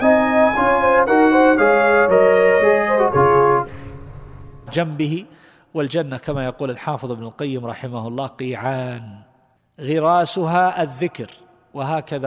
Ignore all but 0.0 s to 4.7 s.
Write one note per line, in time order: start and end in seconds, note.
0.00 0.52 C4
0.00 0.53 D#4
0.00 0.53 D#5
0.00 1.03 G#5
0.56 1.07 C#4
0.56 1.07 F4
0.56 0.81 C#5
0.81 1.07 C5
1.06 1.58 D#4
1.06 1.58 F#4
1.06 1.31 A#4
1.06 1.57 F#5
1.31 1.57 C5
1.57 2.08 G#3
1.57 2.09 G#4
1.57 2.86 C#5
1.57 2.09 F5
2.08 2.59 F#3
2.08 2.61 A#4
2.08 3.11 D#5
2.59 3.10 G#3
2.59 2.98 G#4
2.87 3.10 C5
2.98 3.11 F#4
3.10 3.66 C#3
3.10 3.67 F4
3.10 3.62 G#4
3.10 3.63 C#5